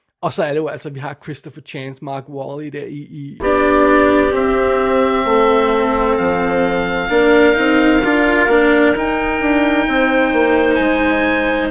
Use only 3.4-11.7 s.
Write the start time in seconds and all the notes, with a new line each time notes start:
3.40 B3 D4 G4 D5
4.31 C4 E5
5.24 A3 A4
6.17 F3 F5
7.09 A#3 D4 A#4
7.53 C4 D#4
8.03 D4 F4
8.47 A#3 D4
8.94 D#4 G5
9.40 D4
9.87 C4 C5
10.32 A#3
10.75 G#3 G#5